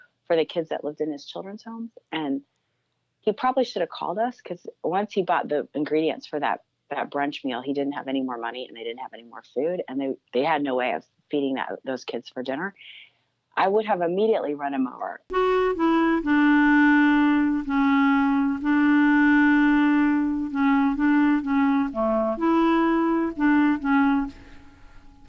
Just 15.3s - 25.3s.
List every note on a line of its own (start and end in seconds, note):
15.30 15.75 F#4
15.75 16.22 E4
16.22 17.64 D4
17.65 18.59 C#4
18.61 20.50 D4
20.50 20.95 C#4
20.95 21.41 D4
21.41 21.89 C#4
21.92 22.37 A3
22.37 23.32 E4
23.36 23.79 D4
23.79 24.26 C#4